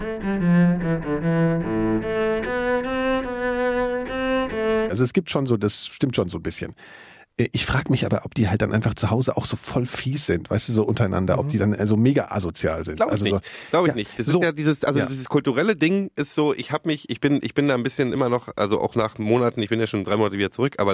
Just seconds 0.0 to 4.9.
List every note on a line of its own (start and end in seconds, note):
0.00 0.20 A3
0.22 0.40 G3
0.40 0.81 F3
0.82 1.02 E3
1.04 1.21 D3
1.21 1.62 E3
1.63 2.02 A2
2.02 2.43 A3
2.45 2.84 B3
2.84 3.24 C4
3.24 4.05 B3
4.08 4.49 C4
4.50 4.89 A3